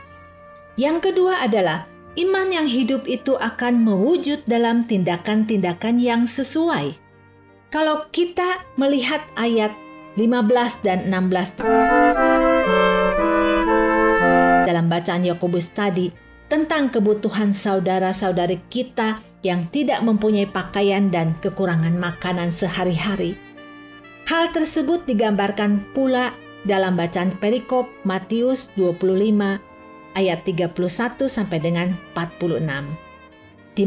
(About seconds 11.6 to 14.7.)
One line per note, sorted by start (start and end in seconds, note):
11.60 11.85 A3
11.60 11.89 C4
11.60 12.13 A4
11.60 12.13 F5
11.87 12.13 B3
11.87 12.14 D4
12.13 12.65 C4
12.13 12.62 E4
12.13 12.39 G4
12.13 12.62 E5
12.39 13.15 C5
12.62 13.16 F#3
12.62 13.13 A4
12.62 13.64 D5
13.16 13.64 G#3
13.16 14.18 E4
13.16 13.66 B4
13.64 14.15 A3
13.64 14.66 A4
13.64 14.19 C5
14.18 14.66 F3
14.18 14.66 C4
14.18 14.66 F5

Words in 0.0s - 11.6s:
Yang kedua adalah iman yang hidup itu akan mewujud dalam tindakan-tindakan yang sesuai. Kalau kita melihat ayat 15 dan 16